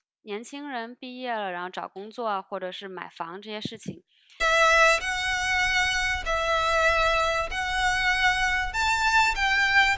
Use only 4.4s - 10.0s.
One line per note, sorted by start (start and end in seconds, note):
4.40 5.00 E5
5.00 6.24 F#5
6.25 7.49 E5
7.50 8.73 F#5
8.73 9.35 A5
9.35 9.97 G5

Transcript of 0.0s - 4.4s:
年轻人毕业了，然后找工作啊或者是买房这些事情，